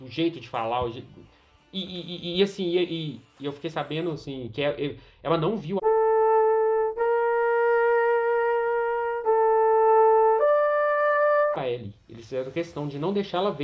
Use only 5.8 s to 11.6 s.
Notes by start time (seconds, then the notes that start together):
5.82 A4
6.96 A#4
9.25 A4
10.39 D5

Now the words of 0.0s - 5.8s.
O jeito de falar, jeito... E, e, e, assim, e, e, eu fiquei sabendo assim, que é, ela não viu